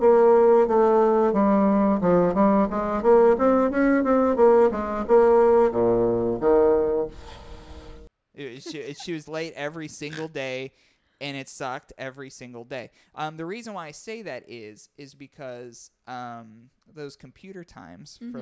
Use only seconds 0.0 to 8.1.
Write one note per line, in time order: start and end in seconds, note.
0.00 0.67 A#3
0.67 1.32 A3
1.32 2.00 G3
2.00 2.34 F3
2.34 2.67 G3
2.70 3.02 G#3
3.02 3.36 A#3
3.38 3.70 C4
3.70 4.03 C#4
4.03 4.36 C4
4.36 4.69 A#3
4.71 5.05 G#3
5.07 5.71 A#3
5.71 6.38 A#2
6.40 7.07 D#3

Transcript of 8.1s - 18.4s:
It- she, she was late every single day, and it sucked every single day. Um, the reason why I say that is is because um, those computer times for